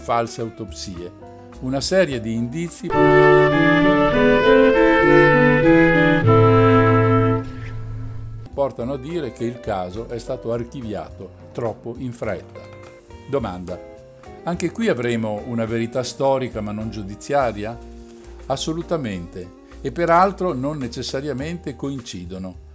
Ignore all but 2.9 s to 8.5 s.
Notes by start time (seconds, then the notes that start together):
2.90 D3 F#4 A4 D5
3.50 E3 D4 G#4
3.82 F#3 A4
4.11 G#3 B3 B4
4.41 A3 C4 C5
4.73 E4 A4
5.00 D3 F4 B4
5.32 B3
5.62 E3 E4 G#4
5.92 D4
6.22 A2 C4 E4 A4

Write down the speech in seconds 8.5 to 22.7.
portano a dire che il caso è stato archiviato troppo in fretta. Domanda. Anche qui avremo una verità storica ma non giudiziaria? Assolutamente, e peraltro non necessariamente coincidono.